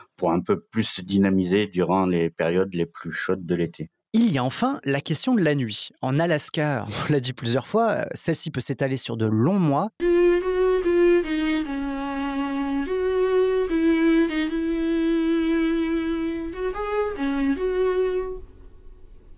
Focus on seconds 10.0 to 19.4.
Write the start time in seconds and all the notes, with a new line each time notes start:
10.00 F4
10.41 F#4
10.83 F4
11.23 D#4
11.65 C#4
12.86 F#4
13.69 E4
14.29 D#4
14.49 E4
16.53 F#4
16.73 G#4
17.16 C#4
17.56 F#4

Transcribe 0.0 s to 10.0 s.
pour un peu plus se dynamiser durant les périodes les plus chaudes de l'été. Il y a enfin la question de la nuit. En Alaska, on l'a dit plusieurs fois, celle-ci peut s'étaler sur de longs mois.